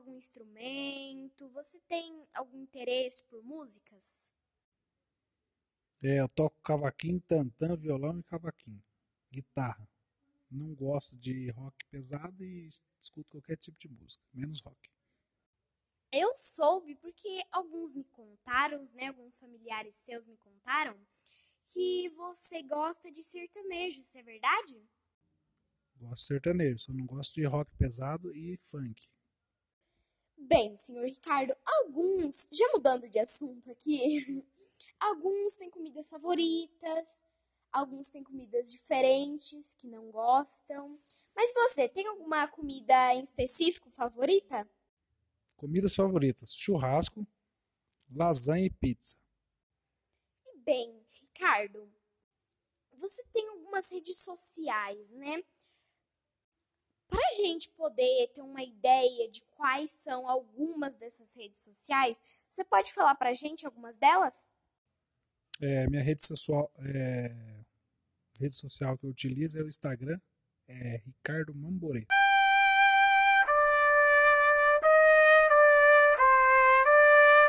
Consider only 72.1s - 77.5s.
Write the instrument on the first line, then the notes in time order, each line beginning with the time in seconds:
trumpet
72.10 G5
73.47 D5
74.82 D#5
75.49 D5
76.18 C5
76.85 D5